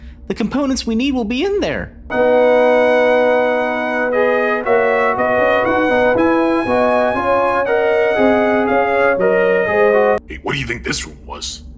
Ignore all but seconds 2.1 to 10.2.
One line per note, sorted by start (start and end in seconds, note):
2.10 4.65 B3
2.10 4.12 D#4
2.10 4.63 B4
2.10 4.12 F#5
4.12 4.63 G#4
4.12 4.62 D#5
4.63 5.16 A#3
4.63 5.89 F#4
4.63 5.13 C#5
4.63 5.15 E5
5.15 5.38 B3
5.15 6.66 B4
5.15 5.65 D#5
5.38 5.63 C#4
5.65 5.89 D#4
5.65 6.15 F#5
5.89 6.14 B3
5.89 6.14 D#4
6.14 6.65 E4
6.14 6.66 E4
6.14 7.65 G#5
6.65 7.14 B3
6.65 7.15 F#4
6.65 7.16 D#5
7.14 8.15 C#4
7.14 7.65 F4
7.14 7.65 C#5
7.65 8.15 A#4
7.65 8.66 D#5
7.65 8.66 F#5
8.15 8.68 C4
8.15 9.16 G#4
8.66 9.17 C#4
8.66 9.68 C#5
8.66 9.17 F5
9.17 9.67 F#3
9.17 9.66 A#4
9.17 10.18 D#5
9.66 10.18 G#3
9.66 9.92 G#4
9.66 10.18 C5
9.93 10.18 F#4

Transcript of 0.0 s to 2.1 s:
The components we need will be in there.